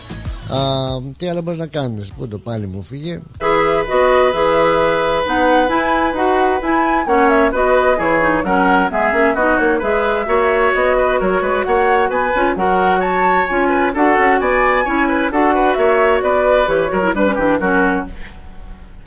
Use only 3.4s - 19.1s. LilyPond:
<<
  \new Staff \with { instrumentName = "flute" } { \time 4/4 \tempo 4 = 131 e''4 dis''4 e''2 | fis''4 gis''4 fis''4 gis''4 | fis''8 e''8 dis''4 cis''4 fis''4 | e''4 dis''8 cis''8 e''2 |
dis''4 cis''4 fis''4 gis''4 | fis''4 a''4 gis''4 fis''4 | gis''2 fis''4 e''4 | d''4 cis''4 b'4 ais'4 | }
  \new Staff \with { instrumentName = "oboe" } { \time 4/4 b'1~ | b'1 | cis''4 b'4 gis'4 ais'4 | gis'4 fis'4 b'4 cis''4~ |
cis''8 b'8 ais'8 b'8 cis''4 b'4 | ais'4 cis''4. b'8 a'4 | d''4 cis''8 b'8 a'8 b'8 cis''4 | b'4. ais'8 b'8 g'8 fis'4 | }
  \new Staff \with { instrumentName = "clarinet" } { \time 4/4 gis'4 fis'4 gis'2 | dis'4 e'4 fis'4 e'4 | cis'4 fis'4 e'8 dis'8 cis'4 | b8 cis'8 dis'4 gis'4 fis'4~ |
fis'2.~ fis'8 f'8 | fis'2 f'4 fis'4~ | fis'4 e'4 fis'2~ | fis'4 g'8 fis'16 e'16 d'16 cis'16 d'8 cis'4 | }
  \new Staff \with { instrumentName = "bassoon" } { \time 4/4 e4 b4 e2 | b4 e'4 dis'4 e'4 | ais4 b4 e4 fis4 | gis8 ais8 b8 ais8 gis4 ais4 |
b4 fis8 gis8 ais4 b8 cis'8 | fis2 cis'4 d'8 cis'8 | b4 cis'4 d'4 ais4 | b4 e8 fis8 g8 e8 fis4 | }
>>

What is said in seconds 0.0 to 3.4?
Α, τι άλλο μπορείς να κάνεις, Πού το πάλι μου φύγε.